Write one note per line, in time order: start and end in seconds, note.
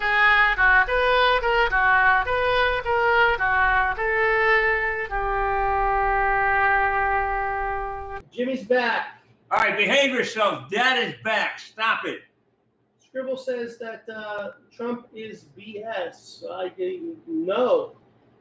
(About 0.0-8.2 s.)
0.00 0.56 G#4
0.56 0.85 F#4
0.87 1.42 B4
1.42 1.70 A#4
1.70 2.25 F#4
2.25 2.82 B4
2.85 3.38 A#4
3.38 3.95 F#4
3.96 5.09 A4
5.09 8.20 G4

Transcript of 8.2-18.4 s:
Jimmy's back. All right, behave yourself. Dad is back. Stop it. Scribble says that uh, Trump is BS. I didn't know.